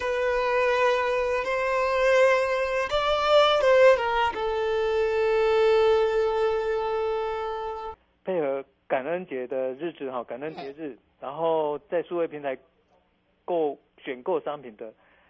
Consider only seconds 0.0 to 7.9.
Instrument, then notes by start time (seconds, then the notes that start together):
violin
0.00 B4
1.44 C5
2.89 D5
3.61 C5
3.97 A#4
4.34 A4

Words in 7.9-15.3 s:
配合感恩节的日子哈，感恩节日，然后在数位平台购选购商品的。